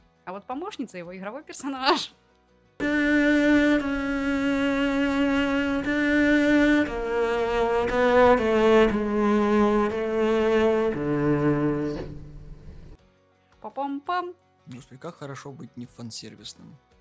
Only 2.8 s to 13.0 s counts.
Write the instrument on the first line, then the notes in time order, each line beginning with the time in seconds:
cello
2.80 D4
3.80 C#4
5.84 D4
6.86 A#3
7.89 B3
8.38 A3
8.90 G#3
9.90 A3
10.94 D3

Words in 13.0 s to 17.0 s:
Пам-пам-пам. Господи, как хорошо быть не фан-сервисным.